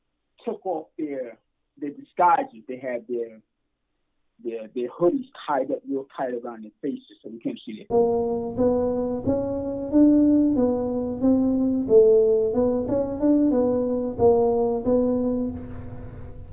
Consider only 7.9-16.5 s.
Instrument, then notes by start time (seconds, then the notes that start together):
tuba
7.90 A#3
8.57 B3
9.25 C#4
9.91 D4
10.56 B3
11.21 C4
11.88 A3
12.53 B3
12.88 C#4
13.20 D4
13.50 B3
14.18 A#3
14.84 B3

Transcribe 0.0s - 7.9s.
took off their their disguises. They had their their their hoodies tied up real tight around their faces so we can't see their